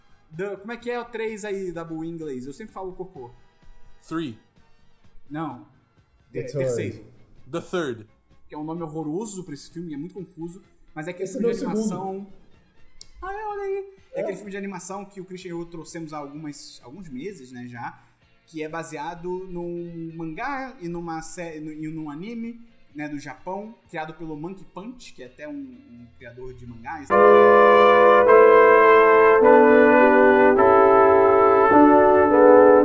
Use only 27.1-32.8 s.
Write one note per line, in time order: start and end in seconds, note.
27.10 28.25 G#3
27.10 28.25 F4
27.10 28.81 B4
27.10 28.25 D5
28.25 29.40 A3
28.25 29.41 E4
28.25 29.42 C5
28.81 29.97 A4
29.40 30.55 B3
29.40 30.55 D4
29.40 30.57 B4
29.98 31.71 G4
30.55 31.71 C#4
30.55 31.70 E4
30.55 32.85 A4
31.72 32.29 D4
31.72 32.85 D4
31.72 32.29 F#4
32.29 32.85 B3
32.29 32.85 G#4